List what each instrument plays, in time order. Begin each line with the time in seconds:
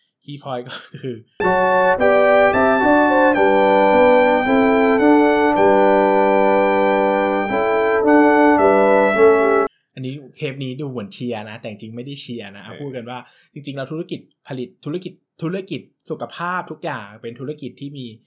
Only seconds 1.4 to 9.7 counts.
1.40 tuba F#3, trombone F#4, horn C#5, trumpet A5
1.97 tuba B3, trombone G4, horn D5, trumpet G5
2.53 tuba C4, horn E5, trumpet A5
2.79 tuba D4, trombone F#4, horn D5
3.09 horn C5
3.34 tuba G3, trombone D4, horn B4, trumpet G5
3.91 tuba B3
4.45 tuba C4, trombone E4, horn A4
4.98 tuba D4, trombone D4, trumpet F#5
5.54 tuba G3, horn B4, trumpet G5
7.49 tuba C#4, trombone E4, horn A4
8.03 tuba D4, trombone D4, trumpet F#5
8.58 tuba G3, horn B4, trumpet E5
9.14 tuba A3, trombone C#4, horn A4
9.40 horn G4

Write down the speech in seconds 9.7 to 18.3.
อันนี้เทปนี้ดูเหมือนเชียร์นะ แต่จริงๆไม่ได้เชียร์นะเอาเออพูดกันว่าจริง ๆ เราธุรกิจผลิตธุรกิจธุรกิจสุขภาพทุกอย่างเป็นธุรกิจที่มี